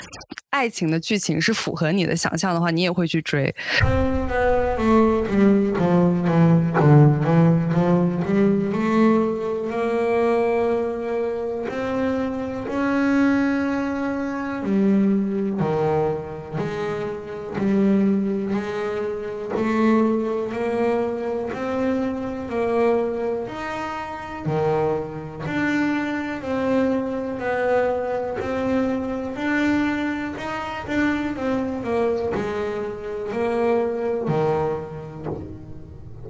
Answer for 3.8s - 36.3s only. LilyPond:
\new Staff \with { instrumentName = "double bass" } { \time 4/4 \tempo 4 = 61 c'8 b8 a8 g8 f8 e8 d8 e8 | f8 g8 a4 ais2 | c'4 cis'2 g4 | dis4 gis4 g4 gis4 |
a4 ais4 c'4 ais4 | dis'4 dis4 d'4 c'4 | b4 c'4 d'4 dis'8 d'8 | c'8 ais8 gis4 ais4 dis4 | }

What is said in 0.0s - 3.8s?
爱情的剧情是符合你的想象的话，你也会去追。